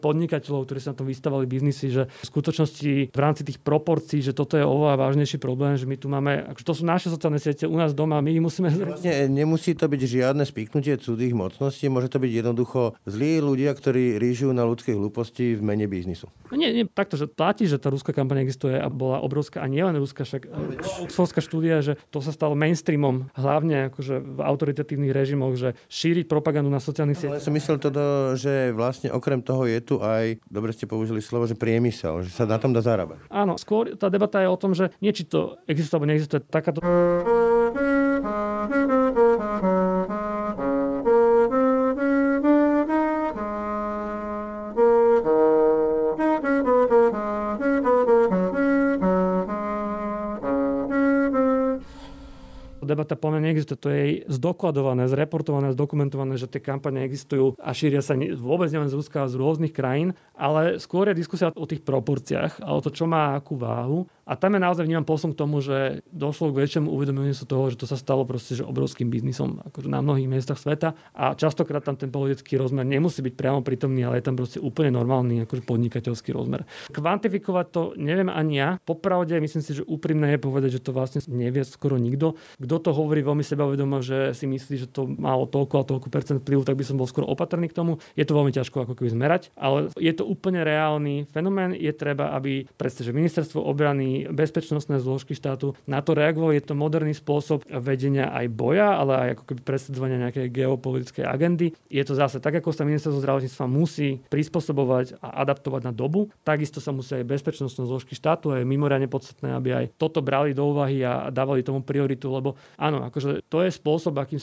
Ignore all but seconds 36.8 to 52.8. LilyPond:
\new Staff \with { instrumentName = "bassoon" } { \time 4/4 \tempo 4 = 128 f4 ais4 cis'4 gis4 | cis'8 c'8 ais8 gis8 fis4 gis4 | cis4 ais4 c'4 cis'4 | d'4 dis'4 gis2~ |
gis4 ais4 dis2 | dis'8 cis'8 b8 ais8 gis4 cis'8 b8 | ais8 fis8 cis'4 fis4 gis4~ | gis4 cis4 cis'4 c'4 | }